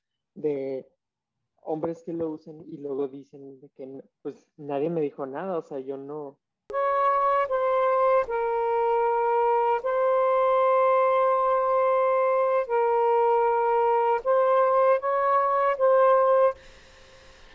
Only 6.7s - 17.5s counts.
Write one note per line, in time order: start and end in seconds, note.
6.70 7.47 C#5
7.48 8.25 C5
8.27 9.81 A#4
9.83 12.67 C5
12.67 14.20 A#4
14.24 14.99 C5
14.99 15.76 C#5
15.77 16.54 C5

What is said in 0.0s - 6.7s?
de hombres que lo usan y luego dicen de que pues nadie me dijo nada, o sea, yo no,